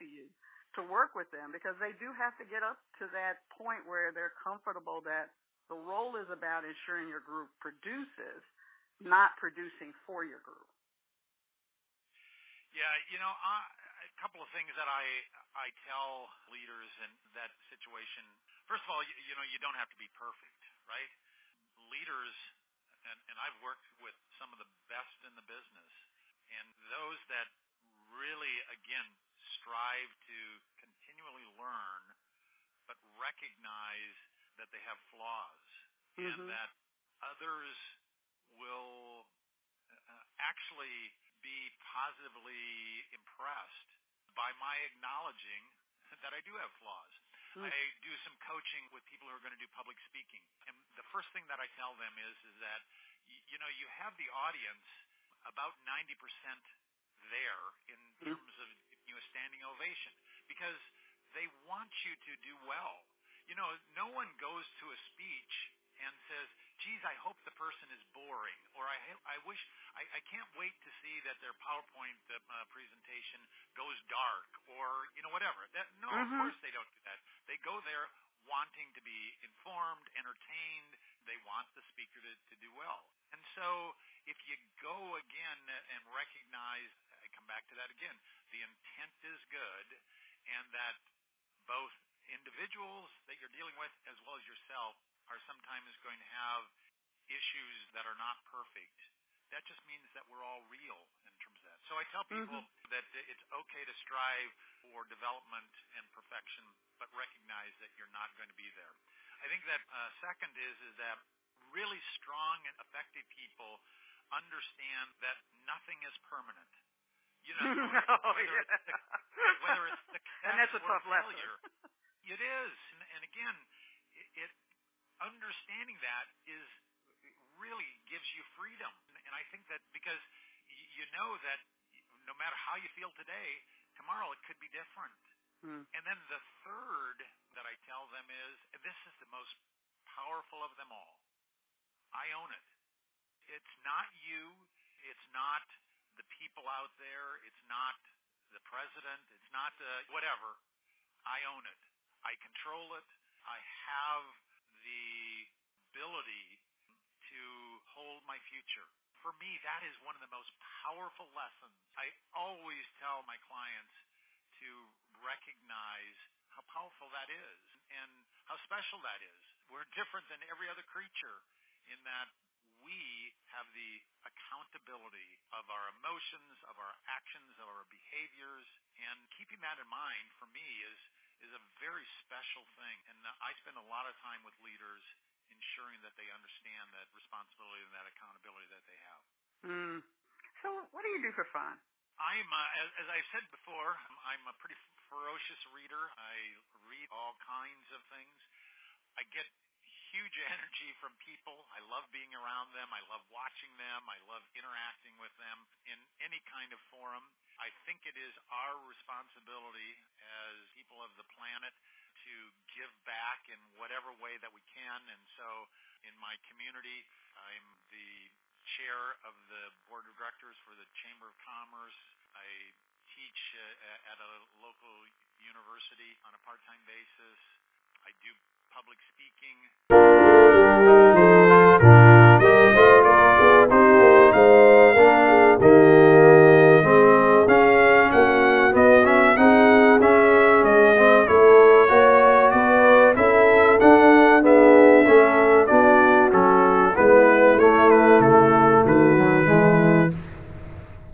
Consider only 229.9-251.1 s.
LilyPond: <<
  \new Staff \with { instrumentName = "trumpet" } { \time 4/4 \tempo 4 = 95 ais'2 c''4 ais'4 | dis''4 d''4 c''4 f''4~ | f''4 dis''2. | f''4 fis''4 dis''8 e''8 fis''4 |
e''4 dis''4 cis''2 | d''4 e''4 fis''4 e''4~ | e''4 d''4 a'4 b'4 | cis''8 b'8 a'4 b'2 | }
  \new Staff \with { instrumentName = "horn" } { \time 4/4 f'4 g'4 a'4 f'4 | ais'8 c''8 ais'8 gis'8 g'4 c''4 | ais'8 gis'8 g'2 gis'4~ | gis'4 fis'2 gis'4~ |
gis'2 a'4 cis''4 | b'4 a'2 gis'4 | a'4 fis'2 e'4~ | e'2 fis'4 e'4 | }
  \new Staff \with { instrumentName = "trombone" } { \time 4/4 d'4. dis'4 f'8 d'4 | g'8 f'4. dis'2 | d'4 ais2 c'4 | cis'2 b8 cis'8 dis'4 |
cis'4. c'8 e'4 fis'4~ | fis'4 e'4 d'4 b4 | cis'4 d'4 cis'4 b4 | a2~ a8 fis8 gis4 | }
  \new Staff \with { instrumentName = "tuba" } { \time 4/4 ais8 a8 g4 f4 ais,4 | g8 a8 ais8 b8 c'8 ais8 gis4 | ais4 dis2 gis4 | cis'4 ais4 b4 c'4 |
cis'4 gis4 a4 ais4 | b4 cis'4 d'2 | a4 b4 fis4 gis4 | a4 cis4 dis4 e4 | }
>>